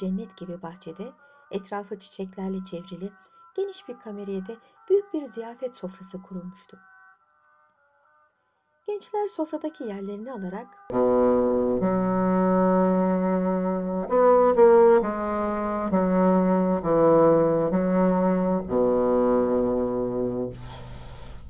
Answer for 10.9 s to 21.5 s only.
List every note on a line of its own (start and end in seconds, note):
10.90 11.80 B2
11.80 14.07 F#3
14.08 14.54 B3
14.55 15.00 A#3
15.01 15.90 G#3
15.90 16.81 F#3
16.82 17.70 E3
17.70 18.61 F#3
18.67 20.49 B2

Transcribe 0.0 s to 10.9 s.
cennet gibi bahçede etrafı çiçeklerle çevrili geniş bir kameriyede büyük bir ziyafet sofrası kurulmuştu. Gençler sofradaki yerlerini alarak